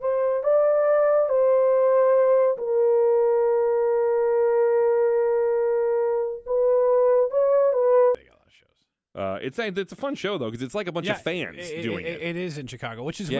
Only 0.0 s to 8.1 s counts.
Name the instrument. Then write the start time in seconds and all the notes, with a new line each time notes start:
horn
0.00 C5
0.43 D5
1.29 C5
2.58 A#4
6.46 B4
7.30 C#5
7.73 B4